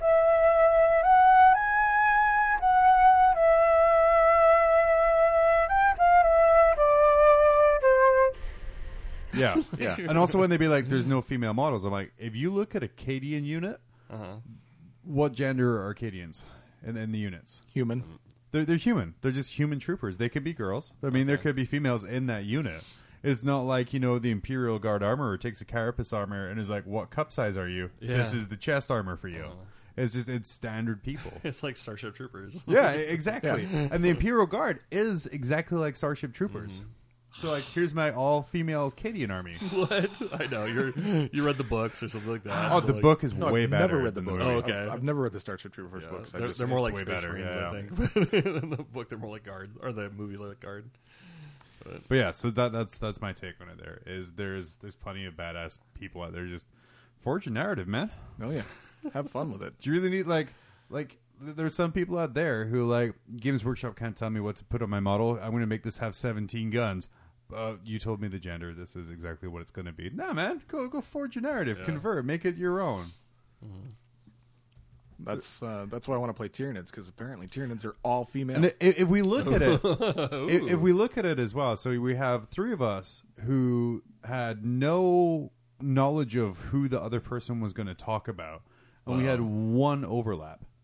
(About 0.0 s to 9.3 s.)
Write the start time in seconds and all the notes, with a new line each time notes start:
0.00 E5
1.03 F#5
1.54 G#5
2.59 F#5
3.34 E5
5.68 G5
5.98 F5
6.23 E5
6.76 D5
7.81 C5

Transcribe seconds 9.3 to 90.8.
Yeah. Yeah. And also when they be like, there's no female models, I'm like, if you look at a Cadian unit, Uh-huh. what gender are Acadians in, in the units? Human. They're, they're human. They're just human troopers. They could be girls. I mean, there could be females in that unit. It's not like, you know, the Imperial Guard armorer takes a carapace armor and is like, what cup size are you? Yeah. This is the chest armor for you. It's just, it's standard people. It's like Starship Troopers. Yeah, exactly. And the Imperial Guard is exactly like Starship Troopers. Mm-hmm. So, like, here's my all female Acadian army. what? I know you're you read the books or something like that. Oh, so, the like- book is No, way I've better. never read the than books. Oh, okay. I've, I've never read the Starship Troopers Yeah, books. They're, just- they're more like way Space better, Marines, yeah. I think. in the book, they're more like guard, or the movie like guard. But yeah, so that that's that's my take on it. There is there's there's plenty of badass people out there. Just forge a narrative, man. oh yeah, have fun with it. Do you really need like like there's some people out there who like Games Workshop can't tell me what to put on my model. I'm going to make this have 17 guns. Uh, you told me the gender. This is exactly what it's going to be. Nah, man, go go forge a narrative, Yeah. convert, make it your own. That's uh, that's why I want to play Tyranids because apparently Tyranids are all female. And i- if we look at it, if, if we look at it as well, so we have three of us who had no knowledge of who the other person was going to talk about, and we had one overlap.